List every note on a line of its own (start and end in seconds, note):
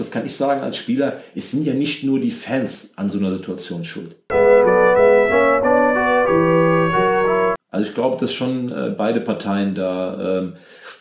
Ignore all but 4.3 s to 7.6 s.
4.30 4.64 G#3
4.30 5.28 B3
4.30 4.62 B4
4.30 4.63 E5
4.62 4.96 F#3
4.62 4.94 A4
4.62 4.95 D5
4.95 5.28 G#3
4.95 5.29 B4
4.95 5.60 E5
5.28 5.62 A#3
5.28 5.61 C#4
5.28 5.96 C#5
5.62 6.27 B3
5.62 5.94 D4
5.62 6.26 D5
5.94 6.25 F#4
5.94 6.92 B4
6.25 6.93 E3
6.25 6.90 G4
6.25 7.56 C#5
6.92 7.56 F#3
6.92 7.24 F#4
6.92 7.56 A#4
7.26 7.56 E4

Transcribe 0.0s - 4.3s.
das kann ich sagen als Spieler, es sind ja nicht nur die Fans an so einer Situation schuld.